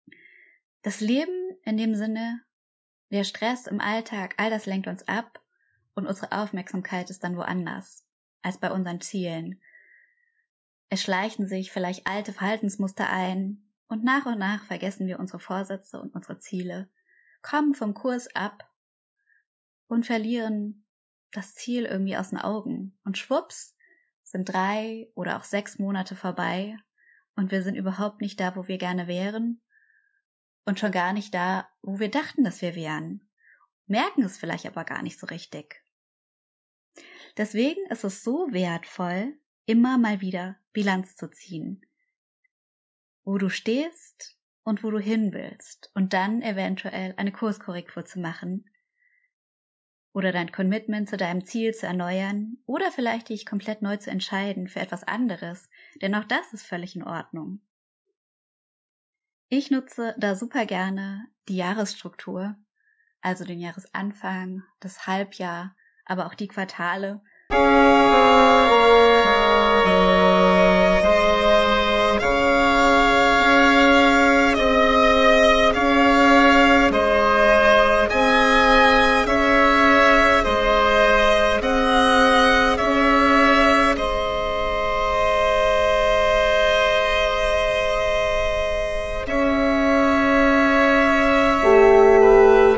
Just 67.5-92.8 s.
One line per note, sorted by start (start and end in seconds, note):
67.50 68.10 C#4
67.50 68.66 G#4
67.50 71.02 C#5
67.50 69.85 F5
68.10 68.69 C4
68.66 69.23 A#3
68.66 71.01 A#4
69.23 69.82 G#3
69.84 71.01 F#3
69.84 72.19 D#5
71.02 72.20 G#3
71.02 91.61 G#4
71.02 72.20 C5
72.19 73.38 C#3
72.19 74.56 C#5
72.19 74.54 F5
73.38 74.56 C#4
74.54 75.75 C4
74.54 75.72 D#5
74.54 75.74 D#5
75.73 76.89 C#4
75.73 76.92 C#5
75.73 76.91 F5
76.89 78.07 G#3
76.89 78.09 C5
76.89 78.09 D#5
78.09 79.25 C4
78.09 79.26 D#5
78.09 79.26 G#5
79.25 80.42 C#4
79.25 80.43 C#5
79.25 80.44 E5
80.43 81.60 G#3
80.43 81.61 C5
80.43 81.61 D#5
81.60 82.78 C4
81.60 82.77 D#5
81.60 82.77 F#5
82.77 83.97 C#4
82.77 83.94 C#5
82.77 83.95 E5
83.96 89.26 G#3
83.96 89.26 C5
83.96 89.26 D#5
89.26 91.61 C#4
89.26 92.20 C#5
89.26 92.77 E5
91.62 92.77 A3
91.62 92.77 G4
92.20 92.77 B4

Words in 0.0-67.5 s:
Das Leben in dem Sinne, der Stress im Alltag, all das lenkt uns ab und unsere Aufmerksamkeit ist dann woanders als bei unseren Zielen. Es schleichen sich vielleicht alte Verhaltensmuster ein und nach und nach vergessen wir unsere Vorsätze und unsere Ziele, kommen vom Kurs ab und verlieren das Ziel irgendwie aus den Augen. Und schwupps sind drei oder auch sechs Monate vorbei und wir sind überhaupt nicht da, wo wir gerne wären und schon gar nicht da, wo wir dachten, dass wir wären. Merken es vielleicht aber gar nicht so richtig. Deswegen ist es so wertvoll, immer mal wieder Bilanz zu ziehen. Wo du stehst und wo du hin willst und dann eventuell eine Kurskorrektur zu machen, oder dein Commitment zu deinem Ziel zu erneuern oder vielleicht dich komplett neu zu entscheiden für etwas anderes, denn auch das ist völlig in Ordnung. Ich nutze da super gerne die Jahresstruktur, also den Jahresanfang, das Halbjahr, aber auch die Quartale,